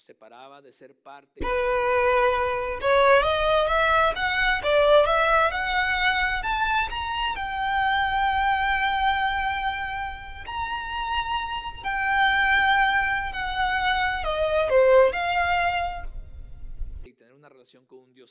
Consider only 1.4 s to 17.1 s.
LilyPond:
\new Staff \with { instrumentName = "violin" } { \time 4/4 \tempo 4 = 131 b'2. cis''4 | dis''4 e''4 fis''4 d''4 | e''4 fis''2 a''4 | ais''4 g''2.~ |
g''2.~ g''8. ais''16~ | ais''2~ ais''8. g''4~ g''16~ | g''2 fis''2 | dis''4 c''4 f''2 | }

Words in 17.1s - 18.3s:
y tener una relación con un Dios